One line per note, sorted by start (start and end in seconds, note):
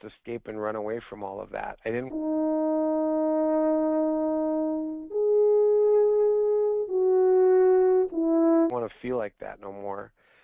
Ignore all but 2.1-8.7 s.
2.10 5.10 D#4
5.10 6.88 G#4
6.88 8.08 F#4
8.12 8.70 E4